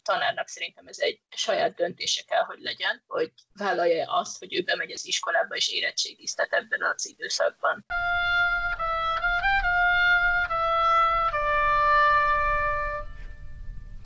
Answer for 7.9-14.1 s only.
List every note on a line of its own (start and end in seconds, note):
7.90 8.76 F5
8.78 9.21 E5
9.21 9.42 F5
9.42 9.62 G5
9.62 10.48 F5
10.49 11.32 E5
11.32 13.03 D5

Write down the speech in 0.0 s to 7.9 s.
tanárnak szerintem ez egy saját döntése kell, hogy legyen, hogy vállalja azt, hogy ő bemegy az iskolába és érettségiztet ebben az időszakban.